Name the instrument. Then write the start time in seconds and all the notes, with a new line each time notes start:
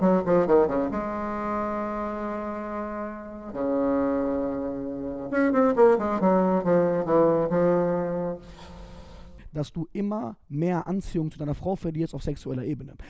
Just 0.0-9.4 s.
bassoon
0.00 F#3
0.25 F3
0.47 D#3
0.67 C#3
0.91 G#3
3.53 C#3
5.30 C#4
5.52 C4
5.75 A#3
5.98 G#3
6.20 F#3
6.64 F3
7.05 E3
7.49 F3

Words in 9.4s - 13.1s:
dass du immer mehr Anziehung zu deiner Frau verlierst auf sexueller Ebene.